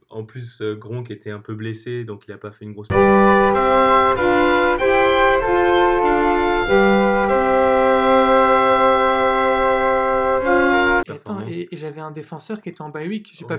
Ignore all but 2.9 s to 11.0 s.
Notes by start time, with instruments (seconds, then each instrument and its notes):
2.90 double bass G3, saxophone G4, flute B4, oboe D5
3.52 double bass C4, flute C5, oboe E5
4.15 double bass D4, saxophone F4, flute B4, oboe F5
4.77 double bass E4, saxophone G4, flute C5, oboe G5
5.38 saxophone F4, double bass F4, flute A4, oboe C5
6.01 double bass D4, oboe F5
6.66 double bass G3, saxophone G4, flute B4
7.27 double bass C4, flute C5, oboe E5
10.39 double bass C#4, saxophone F4, oboe F5
10.71 flute A#4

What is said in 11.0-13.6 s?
Et, attends, performance. et, et j'avais un défenseur qui était en bye week, j'ai pas Ouais.